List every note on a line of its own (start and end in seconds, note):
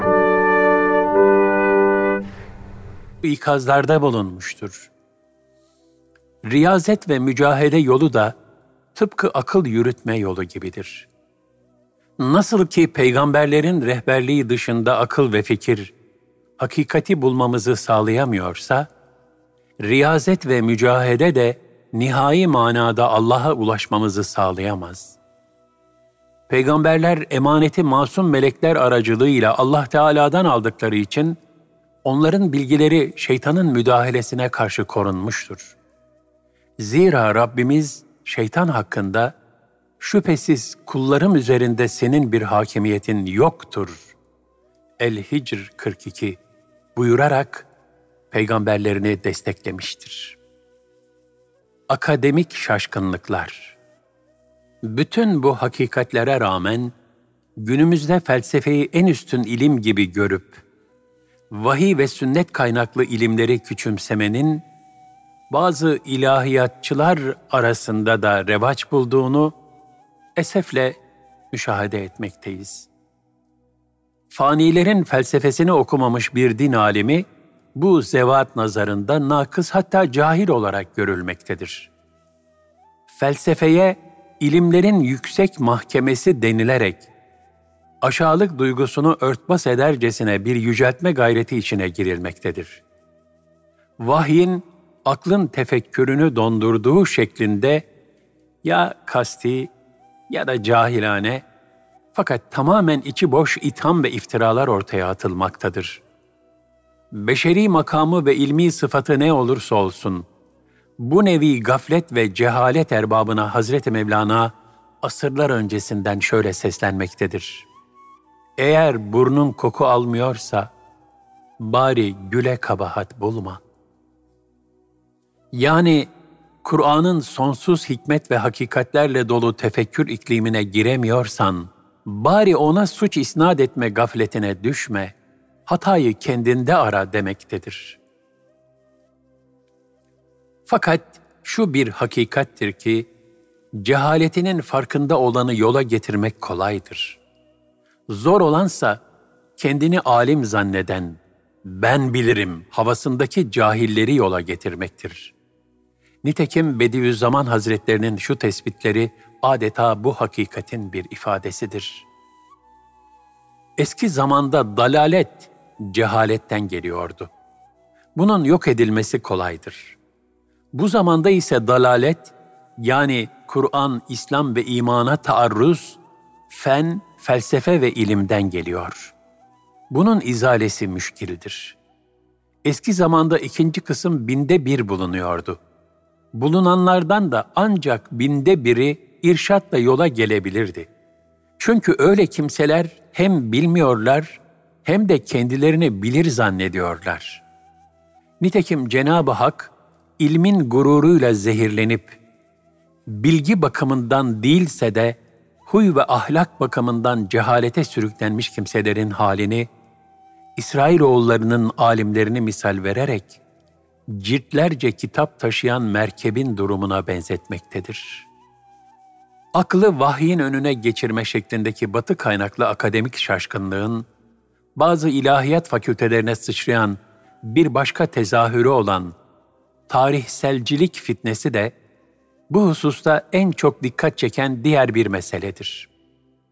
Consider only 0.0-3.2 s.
0.00 1.10 F#3
0.00 2.21 D4
0.00 1.10 A4
0.00 1.09 D5
1.10 2.20 G3
1.10 2.23 G4
1.10 2.23 B4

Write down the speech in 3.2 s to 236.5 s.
ikazlarda bulunmuştur. Riyazet ve mücahede yolu da tıpkı akıl yürütme yolu gibidir. Nasıl ki peygamberlerin rehberliği dışında akıl ve fikir hakikati bulmamızı sağlayamıyorsa, riyazet ve mücahede de nihai manada Allah'a ulaşmamızı sağlayamaz. Peygamberler emaneti masum melekler aracılığıyla Allah Teala'dan aldıkları için onların bilgileri şeytanın müdahalesine karşı korunmuştur. Zira Rabbimiz şeytan hakkında şüphesiz kullarım üzerinde senin bir hakimiyetin yoktur. El-Hicr 42 buyurarak peygamberlerini desteklemiştir. Akademik şaşkınlıklar bütün bu hakikatlere rağmen günümüzde felsefeyi en üstün ilim gibi görüp vahiy ve sünnet kaynaklı ilimleri küçümsemenin bazı ilahiyatçılar arasında da revaç bulduğunu esefle müşahede etmekteyiz. Fanilerin felsefesini okumamış bir din alimi bu zevat nazarında nakıs hatta cahil olarak görülmektedir. Felsefeye ilimlerin yüksek mahkemesi denilerek aşağılık duygusunu örtbas edercesine bir yüceltme gayreti içine girilmektedir. Vahyin aklın tefekkürünü dondurduğu şeklinde ya kasti ya da cahilane fakat tamamen içi boş itham ve iftiralar ortaya atılmaktadır. Beşeri makamı ve ilmi sıfatı ne olursa olsun, bu nevi gaflet ve cehalet erbabına Hazreti Mevlana asırlar öncesinden şöyle seslenmektedir. Eğer burnun koku almıyorsa, bari güle kabahat bulma. Yani Kur'an'ın sonsuz hikmet ve hakikatlerle dolu tefekkür iklimine giremiyorsan, bari ona suç isnat etme gafletine düşme, hatayı kendinde ara demektedir. Fakat şu bir hakikattir ki, cehaletinin farkında olanı yola getirmek kolaydır. Zor olansa kendini alim zanneden, ben bilirim havasındaki cahilleri yola getirmektir.'' Nitekim Bediüzzaman Hazretlerinin şu tespitleri adeta bu hakikatin bir ifadesidir. Eski zamanda dalalet cehaletten geliyordu. Bunun yok edilmesi kolaydır. Bu zamanda ise dalalet, yani Kur'an, İslam ve imana taarruz, fen, felsefe ve ilimden geliyor. Bunun izalesi müşkildir. Eski zamanda ikinci kısım binde bir bulunuyordu. Bulunanlardan da ancak binde biri irşatla yola gelebilirdi. Çünkü öyle kimseler hem bilmiyorlar hem de kendilerini bilir zannediyorlar. Nitekim Cenab-ı Hak ilmin gururuyla zehirlenip bilgi bakımından değilse de huy ve ahlak bakımından cehalete sürüklenmiş kimselerin halini İsrailoğullarının alimlerini misal vererek ciltlerce kitap taşıyan merkebin durumuna benzetmektedir. Aklı vahyin önüne geçirme şeklindeki batı kaynaklı akademik şaşkınlığın, bazı ilahiyat fakültelerine sıçrayan bir başka tezahürü olan tarihselcilik fitnesi de bu hususta en çok dikkat çeken diğer bir meseledir.